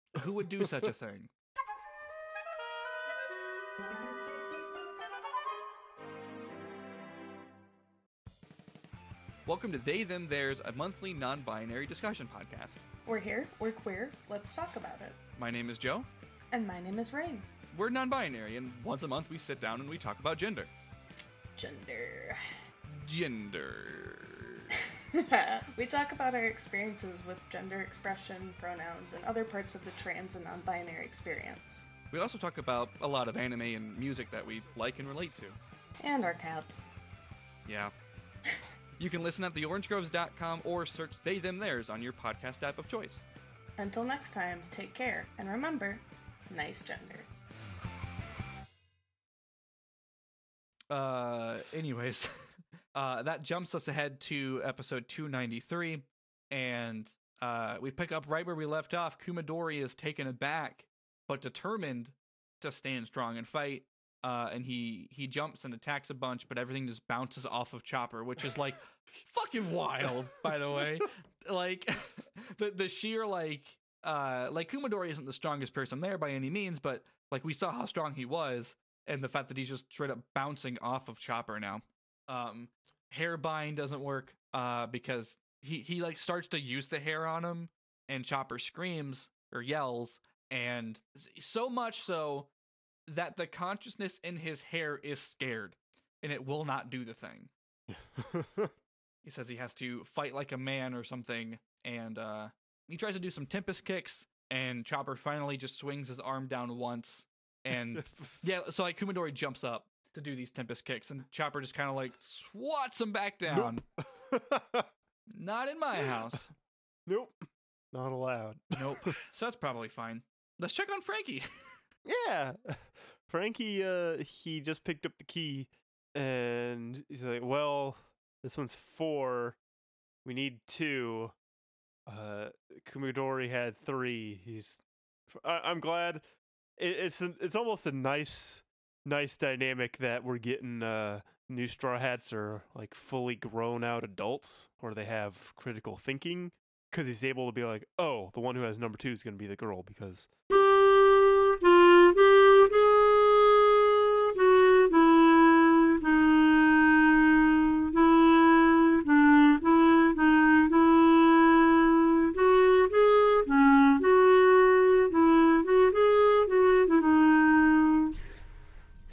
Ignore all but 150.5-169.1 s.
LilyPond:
\new Staff \with { instrumentName = "clarinet" } { \time 4/4 \tempo 4 = 109 g'2 f'4 g'4 | gis'2. fis'4 | e'2 dis'2~ | dis'4. e'2 d'8~ |
d'8 e'4 dis'4 e'4.~ | e'4. fis'4 gis'4 cis'8~ | cis'8 fis'2 e'4 fis'8 | gis'4 fis'8. e'16 dis'2 | }